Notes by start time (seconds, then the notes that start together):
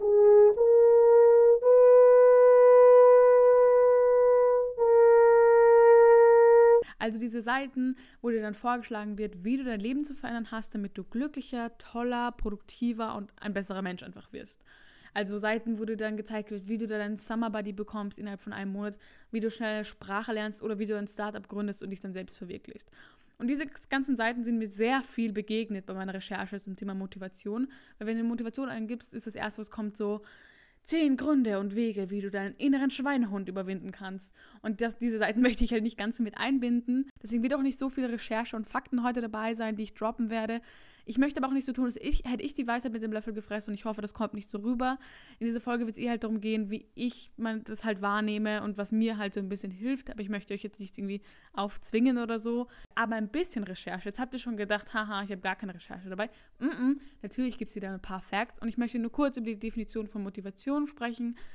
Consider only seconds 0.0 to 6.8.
0.00 G#4
0.56 A#4
1.61 B4
4.77 A#4